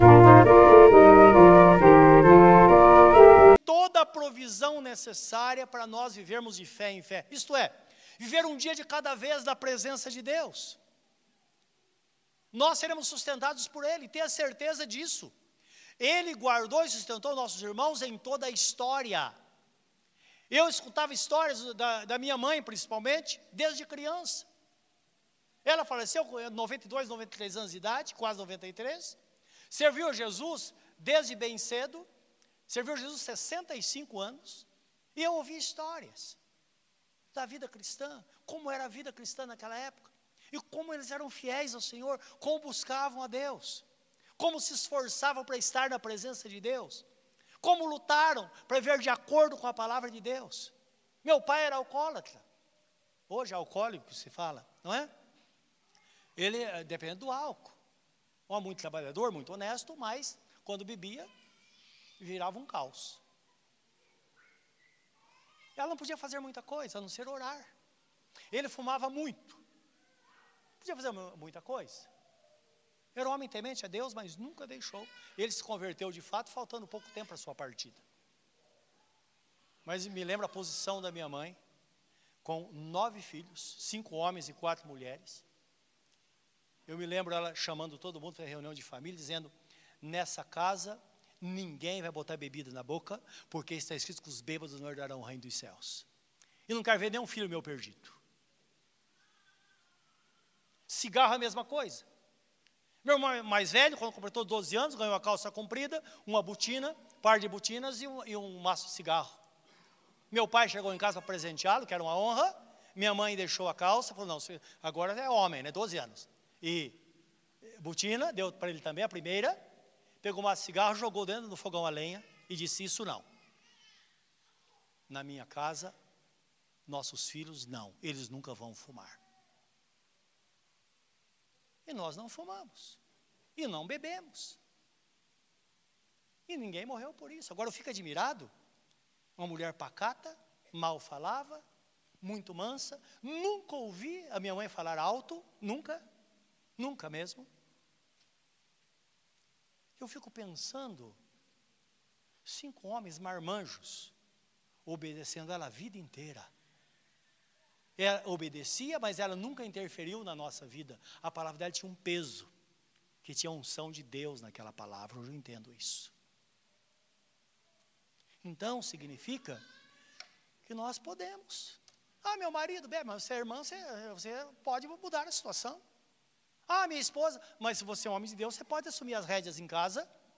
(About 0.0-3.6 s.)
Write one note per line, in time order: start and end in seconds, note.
0.00 0.43 A#2
0.00 0.22 D4
0.00 0.44 F4
0.00 0.23 A#4
0.22 0.44 D#4
0.22 0.45 C5
0.44 0.66 A#3
0.44 0.89 F4
0.44 2.23 A#4
0.44 0.89 D5
0.69 0.90 A3
0.89 1.35 G3
0.89 1.30 D#4
0.89 1.33 D#5
1.30 1.79 F3
1.30 1.75 F4
1.30 1.78 D5
1.79 2.23 D#3
1.79 2.24 G4
1.79 2.69 C5
2.23 2.68 F3
2.23 3.14 F4
2.23 2.67 A4
2.67 3.13 A#3
2.67 3.56 A#4
2.67 3.13 D5
3.13 3.36 A3
3.13 3.56 G4
3.13 3.56 E5
3.37 3.56 G3